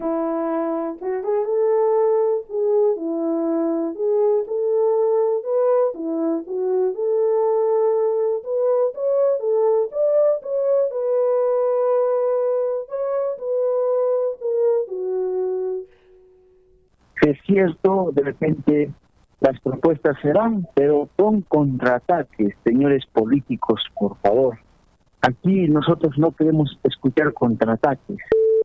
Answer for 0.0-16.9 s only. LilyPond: \new Staff \with { instrumentName = "horn" } { \time 4/4 \tempo 4 = 121 e'2 fis'8 gis'8 a'4~ | a'4 gis'4 e'2 | gis'4 a'2 b'4 | e'4 fis'4 a'2~ |
a'4 b'4 cis''4 a'4 | d''4 cis''4 b'2~ | b'2 cis''4 b'4~ | b'4 ais'4 fis'2 | }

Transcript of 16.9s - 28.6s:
Es cierto, de repente las propuestas serán, pero con contraataques, señores políticos, por favor. Aquí nosotros no queremos escuchar contraataques.